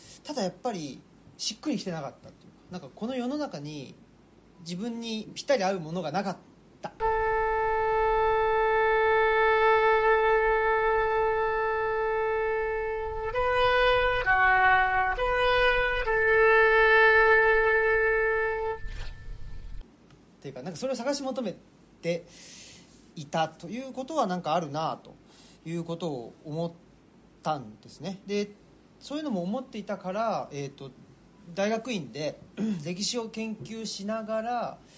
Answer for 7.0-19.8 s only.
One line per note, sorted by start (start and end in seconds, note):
7.00 13.33 A4
13.33 14.24 B4
14.24 15.15 F#4
15.17 16.05 B4
16.05 18.78 A4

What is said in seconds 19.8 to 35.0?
っていうかなんかそれを探し求めていたということはなんかあるなということを思ったんですね。でそういうのも思っていたから、えー、と大学院で歴史を研究しながら、